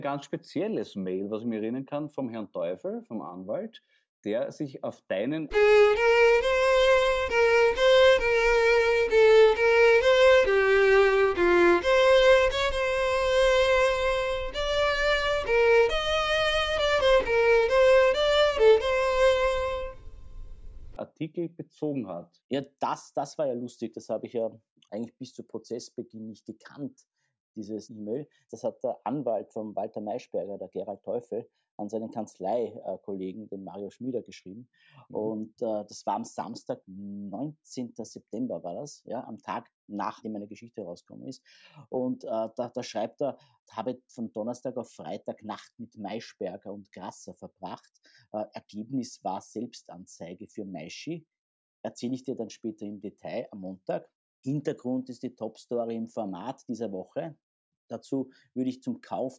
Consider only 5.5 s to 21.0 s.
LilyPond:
\new Staff \with { instrumentName = "violin" } { \time 4/4 \tempo 4 = 133 gis'4 ais'4 c''2 | ais'4 c''4 ais'2 | a'4 ais'4 c''4 g'4~ | g'4 f'4 c''4. cis''8 |
c''1 | d''2 ais'4 dis''4~ | dis''4 d''8 c''8 ais'4 c''4 | d''4 a'8 c''2~ c''8 | }